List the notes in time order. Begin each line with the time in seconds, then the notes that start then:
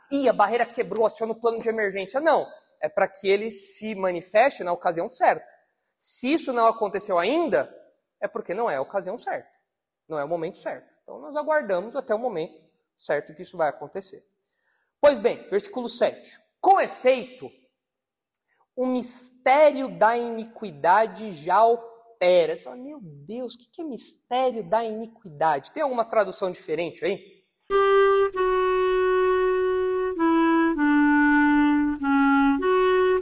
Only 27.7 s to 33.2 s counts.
27.70 G4
28.33 F#4
30.16 E4
30.74 D4
31.99 C#4
32.58 F#4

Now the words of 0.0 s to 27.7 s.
E a barreira quebrou, aciona o plano de emergência. Não. É para que ele se manifeste na ocasião certa. Se isso não aconteceu ainda, é porque não é a ocasião certa. Não é o momento certo. Então nós aguardamos até o momento certo que isso vai acontecer. Pois bem, versículo 7. Com efeito, o mistério da iniquidade já opera. Você fala, meu Deus, o que é mistério da iniquidade? Tem alguma tradução diferente aí?